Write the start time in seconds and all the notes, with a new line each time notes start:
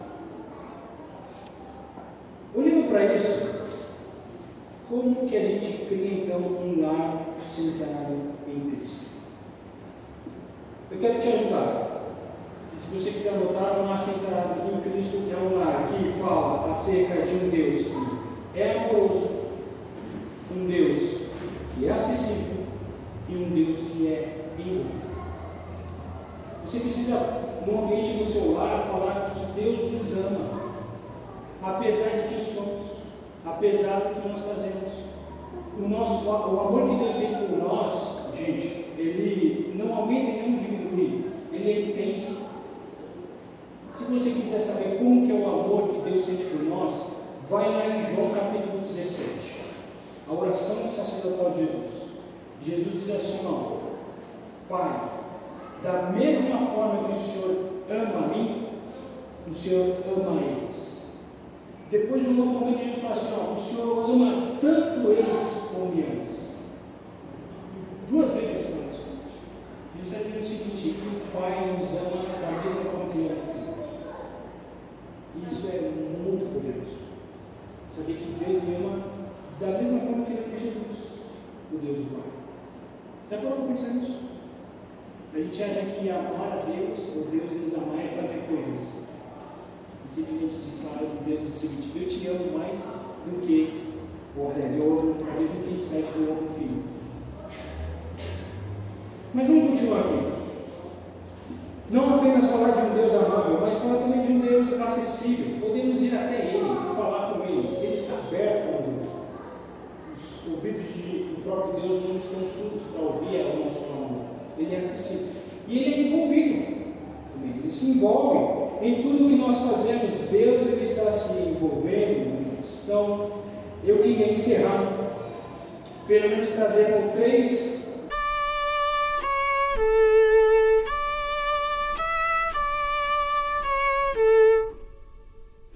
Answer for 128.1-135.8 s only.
128.10 D5
129.22 C#5
129.76 A4
130.86 D5
131.97 E5
132.53 D5
133.63 C#5
134.15 A4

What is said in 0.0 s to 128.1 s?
para isso, como que a gente cria então um lar centrado em Cristo? Eu quero te ajudar. Se você quiser anotar, um lar centrado em Cristo é um lar que fala acerca de um Deus que é amoroso, um Deus que é acessível e um Deus que é envolvido. Você precisa, no ambiente do seu lar, falar que Deus nos ama apesar de quem somos, apesar do que nós fazemos. O, nosso, o amor que Deus tem por nós, gente, ele não aumenta e não diminui, ele é intenso. Se você quiser saber como que é o amor que Deus sente por nós, vai lá em João capítulo 17, a oração sacerdotal de Jesus. Jesus diz assim, ó, Pai, da mesma forma que o Senhor ama a mim, o Senhor ama eles. Depois, no outro momento, Jesus fala assim: ó, o Senhor ama tanto eles como amas. Duas vezes Jesus fala. Jesus está dizendo o seguinte: que o Pai nos ama da mesma forma que ele ama o Filho. Isso é muito poderoso. Saber que Deus me ama da mesma forma que ele ama Jesus, o Deus do Pai. Já parou para pensar nisso? A gente acha que amar a Deus, ou Deus nos amar, é fazer coisas. E simplesmente diz, que Deus diz o seguinte, eu te amo mais do que, ou aliás, eu amo a mesma intensidade que eu filho. Mas vamos continuar aqui. Não apenas falar de um Deus amável, mas falar também de um Deus acessível. Podemos ir até Ele, falar com Ele. Ele está aberto para nos Os ouvidos do próprio Deus não estão surdos para ouvir o nosso clamor. Ele é acessível. E Ele é envolvido. Ele se envolve em tudo que nós fazemos. Deus ele está se envolvendo. Então, eu queria encerrar, pelo menos trazendo três